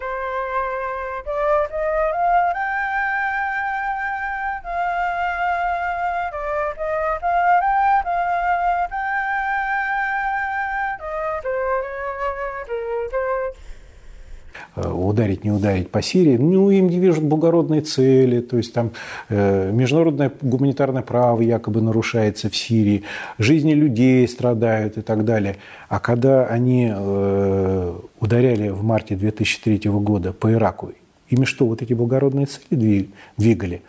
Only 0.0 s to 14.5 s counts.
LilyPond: \new Staff \with { instrumentName = "flute" } { \time 4/4 \tempo 4 = 142 c''2. d''4 | dis''4 f''4 g''2~ | g''2. f''4~ | f''2. d''4 |
dis''4 f''4 g''4 f''4~ | f''4 g''2.~ | g''2 dis''4 c''4 | cis''2 ais'4 c''4 | }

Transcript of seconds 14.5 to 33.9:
э, ударить, не ударить по Сирии, ну, им не движут благородные цели, то есть там э, международное гуманитарное право якобы нарушается в Сирии, жизни людей страдают и так далее. А когда они ударяли в марте 2003 года по Ираку, ими что, вот эти благородные цели двигали?